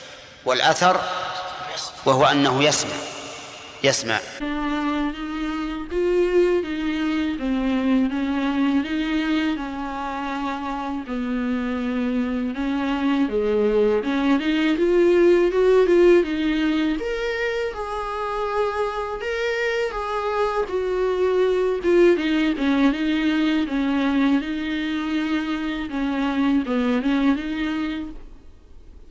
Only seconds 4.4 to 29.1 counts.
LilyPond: \new Staff \with { instrumentName = "viola" } { \time 4/4 \tempo 4 = 81 d'4 dis'4 f'4 dis'4 | c'4 cis'4 dis'4 cis'4~ | cis'4 b2 cis'4 | gis4 cis'8 dis'8 f'4 fis'8 f'8 |
dis'4 ais'4 gis'2 | ais'4 gis'4 fis'4. f'8 | dis'8 cis'8 dis'4 cis'4 dis'4~ | dis'4 cis'4 b8 cis'8 dis'4 | }